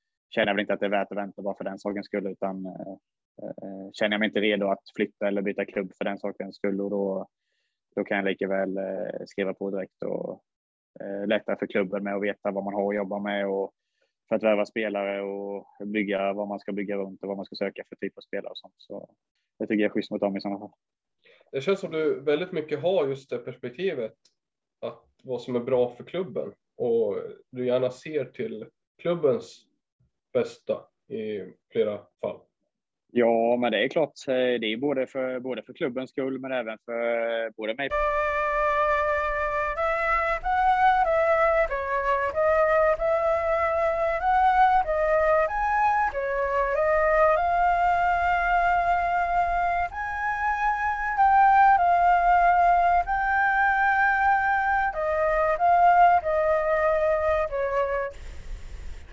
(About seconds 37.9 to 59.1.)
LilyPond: \new Staff \with { instrumentName = "flute" } { \time 4/4 \tempo 4 = 95 d''2. e''4 | fis''4 e''4 cis''4 dis''4 | e''2 fis''4 dis''4 | gis''4 cis''4 dis''4 f''4~ |
f''2. gis''4~ | gis''4 g''4 f''2 | g''2. dis''4 | f''4 dis''2 cis''4 | }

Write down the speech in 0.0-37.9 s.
känner jag väl inte att det är värt att vänta bara för den sakens skull, utan eh, eh, känner jag mig inte redo att flytta eller byta klubb för den sakens skull och då då kan jag lika väl eh, skriva på direkt och eh, lättare för klubben med att veta vad man har att jobba med och för att värva spelare och bygga vad man ska bygga runt och vad man ska söka för typ av spelare och sånt. Så det tycker jag är schysst mot dem i sådana fall. Det känns som du väldigt mycket har just det perspektivet att vad som är bra för klubben och du gärna ser till klubbens bästa i flera fall. Ja, men det är klart. Eh, det är både för, både för klubbens skull, men även för eh, både mig